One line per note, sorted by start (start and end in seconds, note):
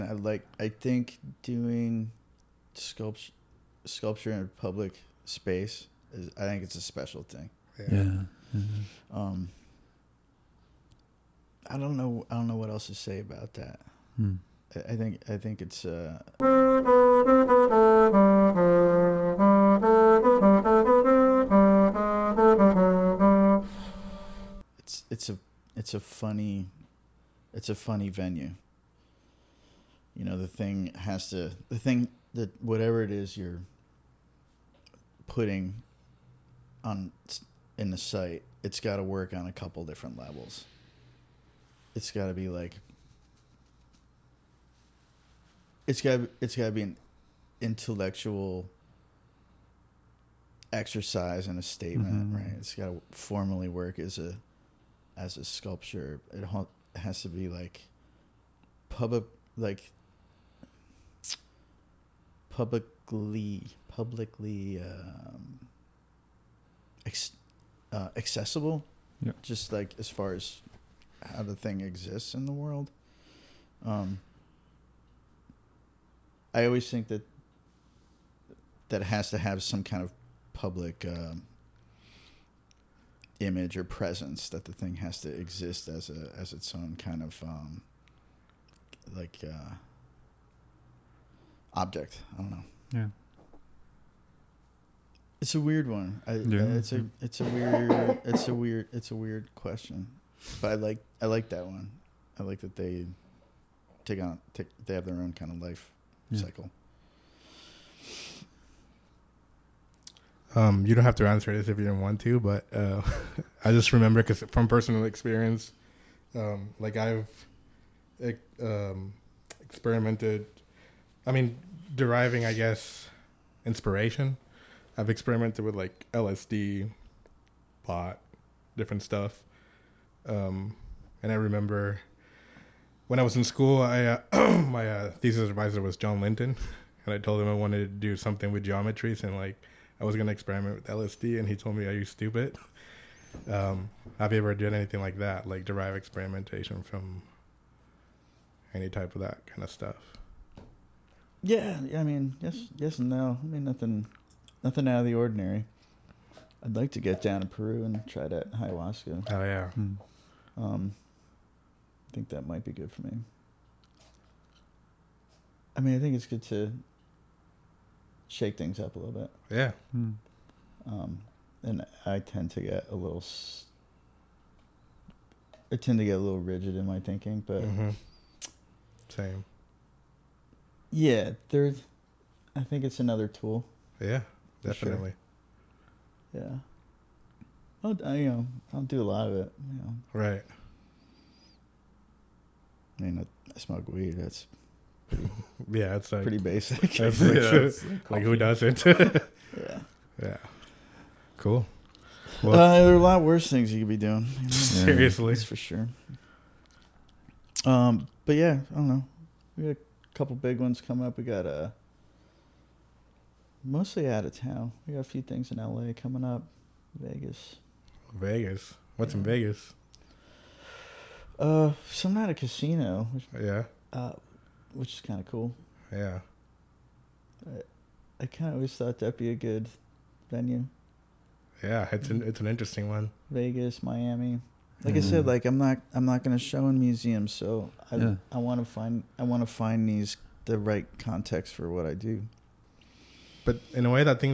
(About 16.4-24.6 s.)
16.40 16.82 C4
16.84 17.25 B3
17.25 17.46 C4
17.47 17.68 B3
17.69 18.11 A3
18.11 18.53 G3
18.54 19.37 F3
19.37 19.79 G3
19.81 20.21 A3
20.21 20.40 B3
20.40 20.61 G3
20.63 20.84 A3
20.84 21.03 B3
21.03 21.45 C4
21.50 21.92 G3
21.93 22.35 G#3
22.35 22.56 A3
22.57 22.74 G3
22.74 23.16 F#3
23.18 23.60 G3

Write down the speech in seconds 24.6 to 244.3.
it's it's a it's a funny it's a funny venue. You know, the thing has to the thing that whatever it is you're putting on in the site, it's got to work on a couple different levels. It's got to be like it's got it's got to be an intellectual exercise and a statement, Mhm. right? It's got to formally work as a as a sculpture. It has to be like public like publicly publicly um, ex- uh, accessible. Yeah. Just like as far as how the thing exists in the world. Um, I always think that that it has to have some kind of public um, image or presence. That the thing has to exist as a as its own kind of um, like uh, object. I don't know. yeah It's a weird one. I, Yeah. It's a it's a weird it's a weird it's a weird question, but I like I like that one. I like that they take on take they have their own kind of life Yeah. cycle. Um, you don't have to answer this if you don't want to, but uh, I just remember because from personal experience, um, like I've um, experimented. I mean, deriving, I guess, inspiration. I've experimented with like LSD, pot, different stuff. Um, and I remember when I was in school, I uh, my uh, thesis advisor was John Linton, and I told him I wanted to do something with geometries and like I was gonna experiment with LSD, and he told me, "Are you stupid?" Um, have you ever done anything like that, like derive experimentation from any type of that kind of stuff? Yeah, I mean, yes, yes and no. I mean, nothing. Nothing out of the ordinary. I'd like to get down to Peru and try that ayahuasca. Oh yeah. Hmm. Um, I think that might be good for me. I mean, I think it's good to shake things up a little bit. Yeah. Hmm. Um, and I tend to get a little. s- I tend to get a little rigid in my thinking, but hmm Same. yeah, there's. I think it's another tool. Yeah. For sure. Definitely. Yeah. I'll, I, you know, I'll do a lot of it. You know, Right. I mean, I, I smoke weed. That's Yeah. It's like pretty basic. That's Yeah, like, like who doesn't? yeah. yeah. Cool. Well, uh, there are a lot worse things you could be doing. You know? seriously. That's for sure. Um, but yeah, I don't know. We got a couple big ones coming up. We got uh mostly out of town. We got a few things in LA coming up, Vegas. Vegas. What's in Vegas? Uh, some at a casino, which, Yeah. uh, which is kind of cool. Yeah. I kind of always thought that'd be a good venue. Yeah. It's an it's an interesting one. Vegas, Miami. Like I said, Mhm. like I'm not I'm not gonna show in museums, so I Yeah. I want to find I want to find these the right context for what I do. But in a way, I think